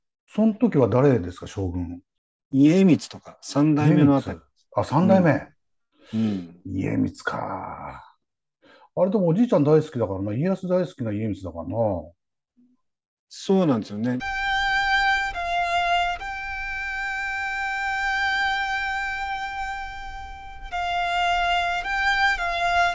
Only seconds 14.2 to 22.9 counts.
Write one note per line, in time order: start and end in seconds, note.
14.20 15.33 G5
15.34 16.19 F5
16.19 20.70 G5
20.70 21.84 F5
21.84 22.38 G5
22.38 22.94 F5